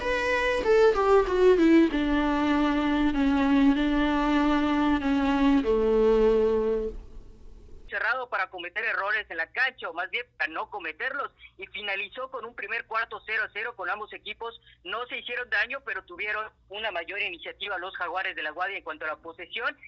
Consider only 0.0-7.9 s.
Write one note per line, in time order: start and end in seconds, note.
0.00 0.62 B4
0.64 0.94 A4
0.94 1.25 G4
1.27 1.57 F#4
1.57 1.89 E4
1.91 3.14 D4
3.14 3.75 C#4
3.75 5.00 D4
5.00 5.63 C#4
5.63 6.88 A3